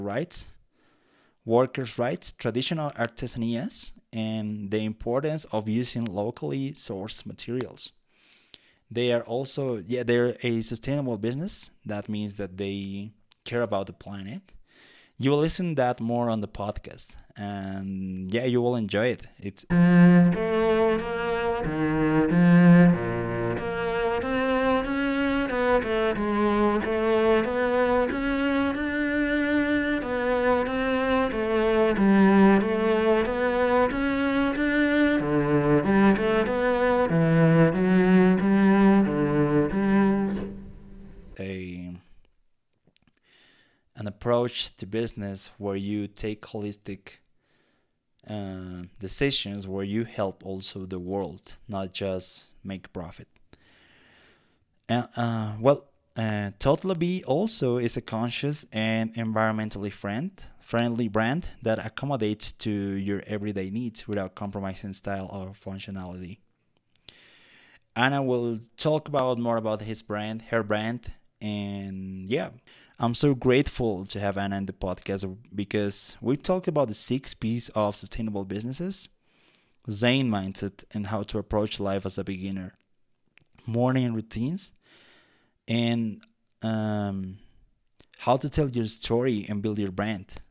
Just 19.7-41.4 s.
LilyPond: \new Staff \with { instrumentName = "cello" } { \time 4/4 \tempo 4 = 93 f4 a4 ais4 dis4 | f4 ais,4 ais4 c'4 | cis'4 b8 a8 gis4 a4 | b4 cis'4 d'2 |
b4 c'4 a4 g4 | a4 b4 cis'4 d'4 | d4 g8 a8 b4 e4 | fis4 g4 d4 g4 | }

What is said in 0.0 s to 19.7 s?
rights, workers' rights, traditional artisanias, and the importance of using locally sourced materials. They are also yeah, they're a sustainable business. That means that they care about the planet you will listen that more on the podcast and yeah you will enjoy it it's